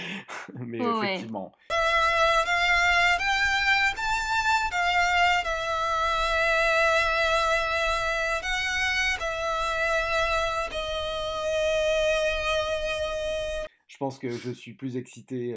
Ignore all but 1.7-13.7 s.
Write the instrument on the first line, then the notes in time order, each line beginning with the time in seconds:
violin
1.70 E5
2.45 F5
3.18 G5
3.96 A5
4.70 F5
5.44 E5
8.42 F#5
9.19 E5
10.71 D#5